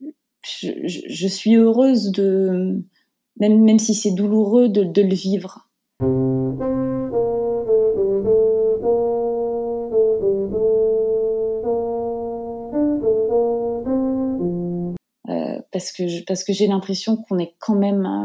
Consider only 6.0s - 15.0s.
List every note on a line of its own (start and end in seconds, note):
6.00 6.54 C3
6.59 7.12 C4
7.12 7.66 A#3
7.66 7.94 A3
7.95 8.23 G3
8.24 8.80 A3
8.82 9.91 A#3
9.91 10.19 A3
10.21 10.49 G3
10.51 11.63 A3
11.63 12.72 A#3
12.72 13.00 D4
13.01 13.28 A3
13.28 13.84 A#3
13.85 14.39 C4
14.39 14.95 F3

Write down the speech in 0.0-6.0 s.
suis heureuse de, même, même si c'est douloureux, de, le vivre.